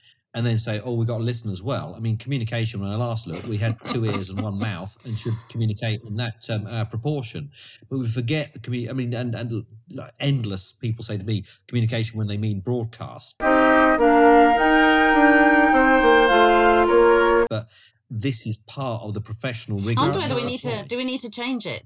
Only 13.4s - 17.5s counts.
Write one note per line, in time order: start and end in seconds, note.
13.40 13.97 C4
13.40 13.97 D#4
13.40 13.98 G4
13.40 13.98 D#5
13.97 14.55 A#3
13.97 14.53 D4
13.97 15.72 A#4
13.97 14.57 F5
14.53 16.27 D#4
14.53 15.13 D#4
14.53 16.27 G5
15.13 15.71 D4
15.72 16.01 C4
15.72 16.86 C5
16.01 16.30 A#3
16.27 16.87 A3
16.27 17.44 F4
16.27 16.85 F5
16.86 17.47 A#3
16.86 17.44 A#4
16.86 17.46 C#5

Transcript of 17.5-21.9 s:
But this is part of the professional rigor. Whether we need to do we need to change it?